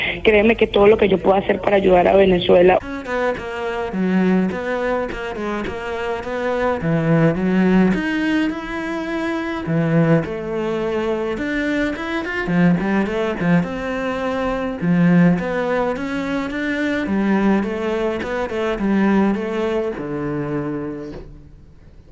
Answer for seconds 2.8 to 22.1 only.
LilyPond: \new Staff \with { instrumentName = "cello" } { \time 4/4 \tempo 4 = 105 cis'8 b8 ais4 fis4 b4 | ais8 gis8 ais4 b4 e4 | fis4 dis'4 e'2 | e4 a2 d'4 |
e'8 f'8 f8 g8 a8 f8 c'4~ | c'4 f4 b4 cis'4 | d'4 g4 a4 b8 a8 | g4 a4 d2 | }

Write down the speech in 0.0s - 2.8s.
Créeme que todo lo que yo pueda hacer para ayudar a Venezuela,